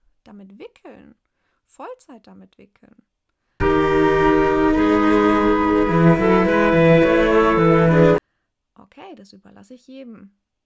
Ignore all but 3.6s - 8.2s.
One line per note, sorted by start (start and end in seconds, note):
3.60 4.76 D#3
3.60 5.86 D#4
3.60 4.75 G4
3.60 4.73 A#4
4.73 5.89 G#3
4.73 6.18 G#4
4.73 7.02 B4
5.87 6.18 E3
5.87 7.87 E4
6.18 6.45 F#3
6.18 6.45 A4
6.45 6.73 G#3
6.45 7.31 B4
6.73 7.02 E3
7.02 7.56 A3
7.02 7.58 C#5
7.32 7.89 A4
7.56 8.13 E3
7.56 8.15 B4
7.90 8.18 D4
7.90 8.18 G#4